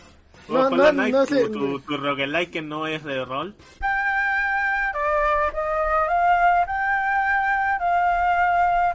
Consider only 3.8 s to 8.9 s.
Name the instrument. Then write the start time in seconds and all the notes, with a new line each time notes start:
flute
3.81 G5
4.93 D5
5.53 D#5
6.08 F5
6.66 G5
7.79 F5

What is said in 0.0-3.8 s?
No, Hollow no, Knight, no tu- sé. Tu, tu roguelike que no es de rol.